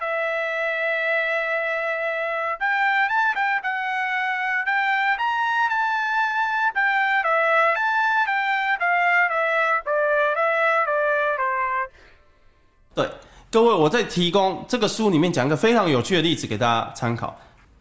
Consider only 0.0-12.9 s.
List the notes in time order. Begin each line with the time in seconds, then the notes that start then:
0.00 E5
2.59 G5
3.09 A5
3.35 G5
3.63 F#5
4.66 G5
5.18 A#5
5.69 A5
6.74 G5
7.23 E5
7.75 A5
8.26 G5
8.79 F5
9.29 E5
9.85 D5
10.35 E5
10.86 D5
11.37 C5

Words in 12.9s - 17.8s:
对，各位，我在提供这个书里面讲一个非常有趣的例子给大家参考。